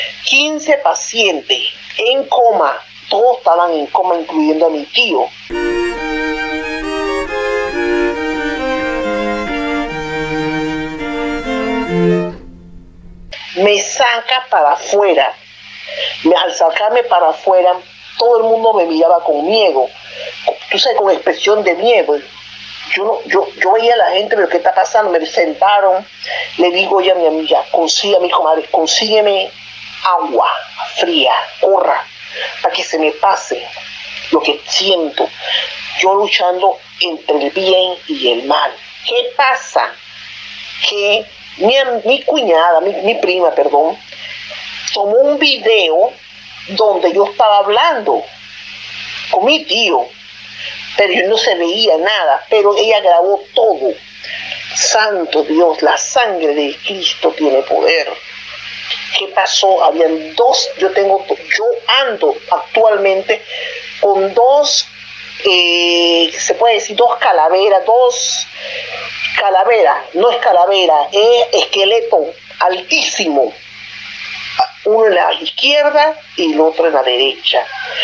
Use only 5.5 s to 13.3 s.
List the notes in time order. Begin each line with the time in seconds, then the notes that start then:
5.50 D4 F4 A#4 A#5
5.75 A#3
5.95 D#4 G5
6.62 G#5
6.81 G4 D#5 A#5
7.05 C#5
7.25 F4 G#4 C5 G#5
7.71 D4 F4 A#4
8.14 D#4 G5
8.37 D4
8.57 C4 C5
8.81 A#3
9.02 G#3 F5
9.46 A#3 D4 A#4
9.87 D#3 D#4 G5
10.98 A#3 D4 F5
11.43 A3 C4 C5
11.66 A#4
11.86 F3 F4 A4
12.08 D#5